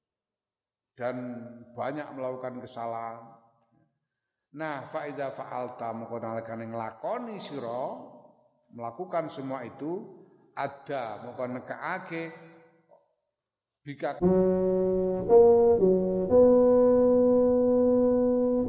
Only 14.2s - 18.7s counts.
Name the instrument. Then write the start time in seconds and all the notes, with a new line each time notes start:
tuba
14.21 F#3
15.28 A#3
15.79 F#3
16.29 B3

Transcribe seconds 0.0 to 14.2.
dan banyak melakukan kesalahan. Nah, faida fa'alta moko nalekane nglakoni sira melakukan semua itu ada moko nekaake bika